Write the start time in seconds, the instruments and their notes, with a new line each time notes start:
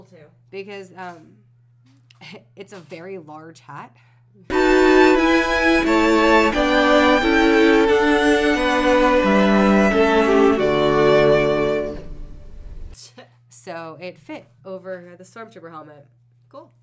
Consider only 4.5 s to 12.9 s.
4.50 cello D#4, viola F#4, violin B4 A5
5.15 cello E4, viola E4, violin G#5
5.84 cello A3, violin C#5 A5
6.52 cello B3, viola D4, violin D5 G5
7.21 cello C#4, viola E4, violin A4
7.87 viola D4, cello D4, violin F#5
8.54 cello B3, violin B4
9.23 cello G3, violin E5
9.90 cello A3, viola C#4, violin A4
10.26 violin G4
10.56 cello D3, viola A3, violin F#4 D5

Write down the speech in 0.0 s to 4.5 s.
too. because um, it's a very large hat,